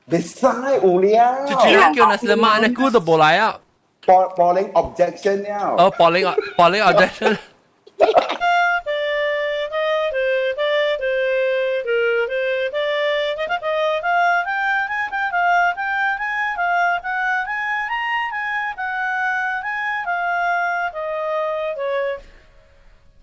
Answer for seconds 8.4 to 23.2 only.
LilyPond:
\new Staff \with { instrumentName = "clarinet" } { \time 4/4 \tempo 4 = 139 f''4 d''2 dis''4 | c''4 d''4 c''2 | ais'4 c''4 d''4. dis''16 f''16 | dis''4 f''4 g''4 gis''8 g''8 |
f''4 g''4 gis''4 f''4 | fis''4 gis''4 ais''4 gis''4 | fis''2 gis''4 f''4~ | f''4 dis''2 cis''4 | }